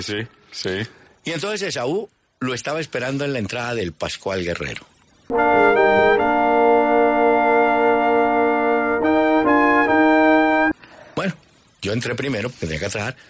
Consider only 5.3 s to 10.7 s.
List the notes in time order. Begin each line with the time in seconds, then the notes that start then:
5.30 A#3 D4 A#4
5.37 F5
5.53 G#3
5.74 G3 D#4 G5
5.96 G#3
6.16 A#3 D4 F5
8.99 D#4 G5
9.43 D4 F4 G#5
9.85 D#4 G5